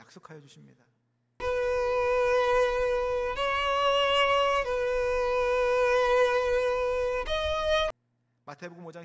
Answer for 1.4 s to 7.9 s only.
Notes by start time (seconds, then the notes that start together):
1.40 B4
3.35 C#5
4.64 B4
7.26 D#5